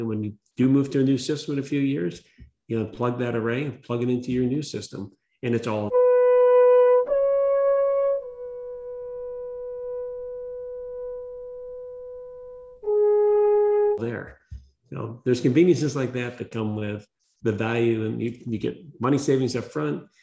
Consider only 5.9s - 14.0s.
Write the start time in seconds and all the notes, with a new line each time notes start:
5.90 B4
7.06 C#5
8.22 B4
12.83 G#4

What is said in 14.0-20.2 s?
there. You know, there's conveniences like that that come with the value, and you, you get money savings up front,